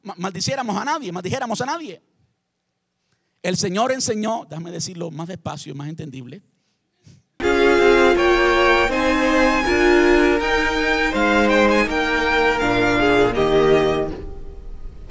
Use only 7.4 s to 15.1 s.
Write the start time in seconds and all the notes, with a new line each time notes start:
7.40 C#4 F4 G#4 F5
7.78 C4
8.15 A#3 C#5 G5
8.88 C4 D#4 C5 G#5
9.64 D4 F4 A#4
10.39 D#4 G5
11.10 G#3 C5 F5
11.49 G5
11.70 G#5
11.86 A#3 A#4 G5
12.59 A#2 D4 F5
12.99 G#4
13.31 D#3 A#3 G4 D#5